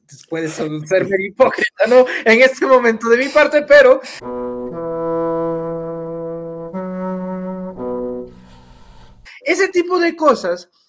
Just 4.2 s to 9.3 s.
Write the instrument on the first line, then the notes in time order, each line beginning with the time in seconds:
bassoon
4.20 B2
4.70 E3
6.72 F#3
7.75 B2